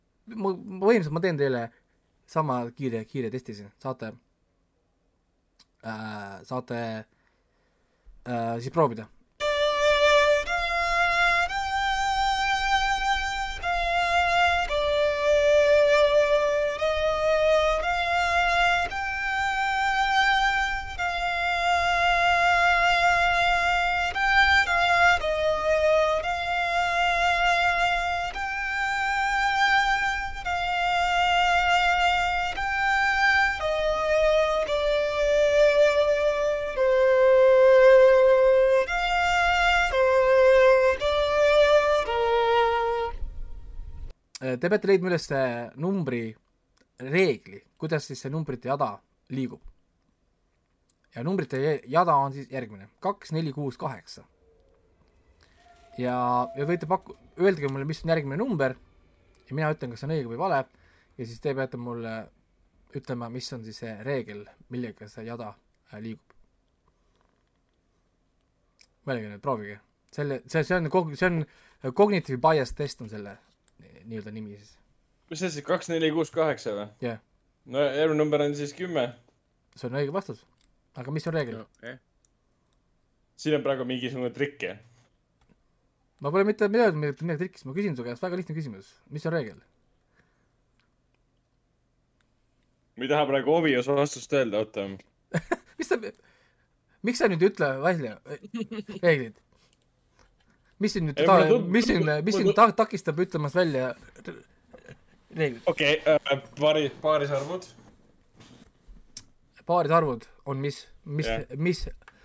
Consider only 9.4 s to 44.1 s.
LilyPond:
\new Staff \with { instrumentName = "violin" } { \time 4/4 \tempo 4 = 57 d''4 f''4 g''2 | f''4 d''2 dis''4 | f''4 g''2 f''4~ | f''2 g''8 f''8 dis''4 |
f''2 g''2 | f''2 g''4 dis''4 | d''2 c''2 | f''4 c''4 d''4 ais'4 | }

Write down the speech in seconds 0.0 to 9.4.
ma, ma põhimõtteliselt ma teen teile sama kiire, kiire testi siin, saate äh,, saate äh, siis proovida